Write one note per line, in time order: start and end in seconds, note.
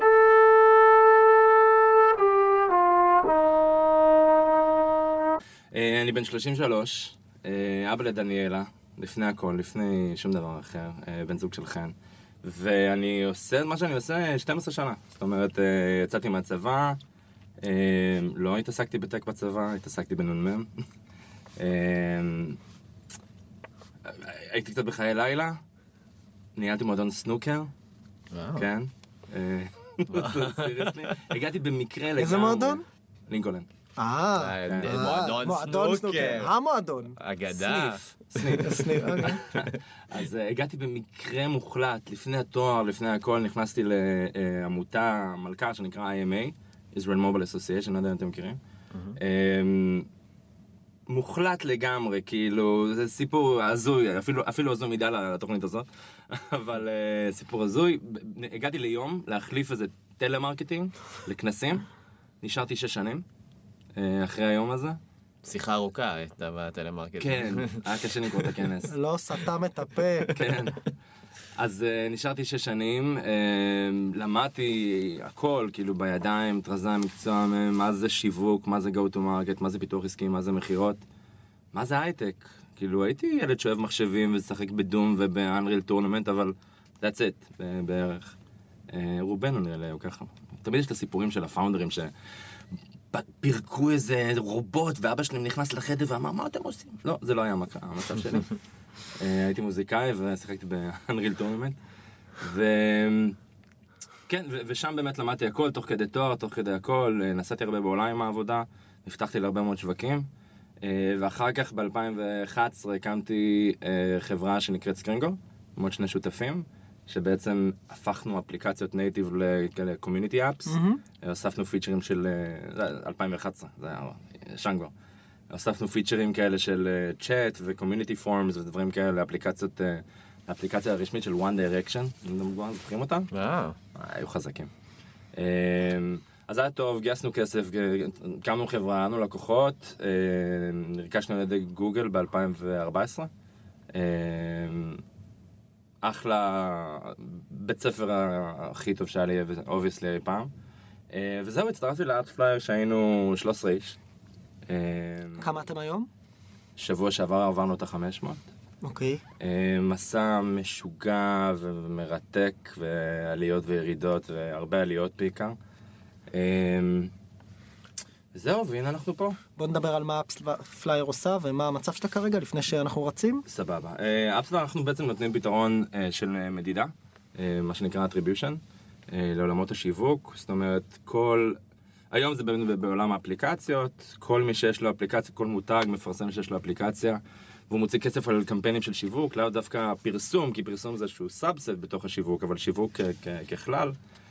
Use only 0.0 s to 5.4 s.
0.00 2.14 A4
2.17 2.69 G4
2.69 3.23 F4
3.25 5.39 D#4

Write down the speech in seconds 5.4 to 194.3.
אה, אני בן 33, אה, אבא לדניאלה, לפני הכל, לפני שום דבר אחר, אה, בן זוג של חן. ואני עושה את מה שאני עושה 12 שנה. זאת אומרת, אה, יצאתי מהצבא, אה, לא התעסקתי בטק בצבא, התעסקתי בנ"מ. אה, הייתי קצת בחיי לילה, ניהלתי מועדון סנוקר. כן. אה. הגעתי במקרה לגמרי. איזה מועדון? לינקולן. אה, אה, אה, מועדון מועדון סנוקר. המועדון. אגדה. סניף. סניף, אוקיי. אז הגעתי במקרה מוחלט, לפני התואר, לפני הכל, נכנסתי לעמותה, מלכה שנקרא IMA, Israel Mobile Association, לא יודע אם אתם מכירים. Um, מוחלט לגמרי, כאילו, זה סיפור הזוי, אפילו, אפילו הזוי מדי לתוכנית הזאת, אבל אה, סיפור הזוי. הגעתי ליום להחליף איזה טלמרקטינג לכנסים, נשארתי שש שנים אחרי היום הזה. שיחה ארוכה הייתה בטלמרקט. כן, היה קשה לקרוא את הכנס. לא סתם את הפה. כן. אז אה, נשארתי שש שנים, אה, למדתי הכל, כאילו בידיים, את רזי המקצוע, מה זה שיווק, מה זה go to market, מה זה פיתוח עסקי, מה זה מכירות, מה זה הייטק. כאילו הייתי ילד שאוהב מחשבים ומשחק בדום וב Unreal Tournament, אבל that's it בערך. אה, רובנו נראה לי ככה. תמיד יש את הסיפורים של הפאונדרים ש... פירקו איזה רובוט ואבא שלי נכנס לחדר ואמר מה אתם עושים? לא, זה לא היה המצב שלי. אה, הייתי מוזיקאי ושיחקתי ב Unreal Tournament. ו... כן, ו- ושם באמת למדתי הכל, תוך כדי תואר, תוך כדי הכל, אה, נסעתי הרבה בעולם עם העבודה, נפתחתי להרבה מאוד שווקים, אה, ואחר כך ב-2011 הקמתי חברה שנקראת סקרינגו, עם עוד שני שותפים, שבעצם הפכנו אפליקציות native לכאלה community apps, הוספנו פיצ'רים של, אה, זה 2011, זה היה ישן כבר. הוספנו פיצ'רים כאלה של צ'אט ו community forums ודברים כאלה, אפליקציות, אה, האפליקציה הרשמית של one direction, אם אתם זוכרים אותה? היו חזקים. אמ, אז היה טוב, גייסנו כסף, הקמנו חברה, היה לנו לקוחות, אמ, נרכשנו על ידי גוגל ב-2014. אחלה בית ספר הכי טוב שהיה לי, obviously אי פעם. אה, וזהו, הצטרפתי לאפספלייר שהיינו 13 איש. אמ, כמה אתם היום? שבוע שעבר עברנו את ה-500. אוקיי. אה, מסע משוגע ומרתק ועליות וירידות והרבה עליות בעיקר. אה, זהו והנה אנחנו פה. בוא נדבר על מה אפספלייר עושה ומה המצב שלה כרגע לפני שאנחנו רצים. סבבה. אפספלייר אנחנו בעצם נותנים פתרון אה, של אה, מדידה, אה, מה שנקרא attribution, אה, לעולמות השיווק, זאת אומרת כל, היום זה בעולם האפליקציות, כל מי שיש לו אפליקציה, כל מותג מפרסם שיש לו אפליקציה, והוא מוציא כסף על קמפיינים של שיווק, לאו דווקא פרסום, כי פרסום זה איזשהו subset בתוך השיווק, אבל שיווק כ- כ- ככלל.